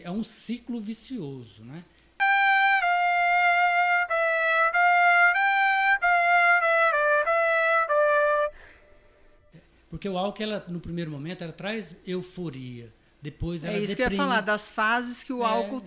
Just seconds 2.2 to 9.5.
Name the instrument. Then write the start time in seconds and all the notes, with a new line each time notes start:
trumpet
2.20 G5
2.81 F5
4.09 E5
4.73 F5
5.34 G5
6.01 F5
6.61 E5
6.92 D5
7.25 E5
7.88 D5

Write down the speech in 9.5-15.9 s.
Porque o álcool, ela, no primeiro momento, ela traz euforia depois é isso deprime. que eu ia falar, das fases que o é, álcool exatamente.